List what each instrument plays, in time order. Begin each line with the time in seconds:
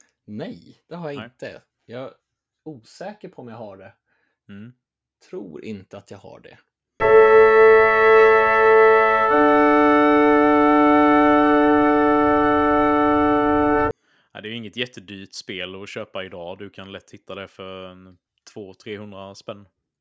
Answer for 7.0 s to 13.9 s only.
7.00 tuba A3, trombone A4, horn C#5, trumpet E5
9.29 tuba D4, horn D5, trumpet F#5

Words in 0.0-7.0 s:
nej, det har jag Nej. inte. Jag är osäker på om jag har det. Mm. Tror inte att jag har det.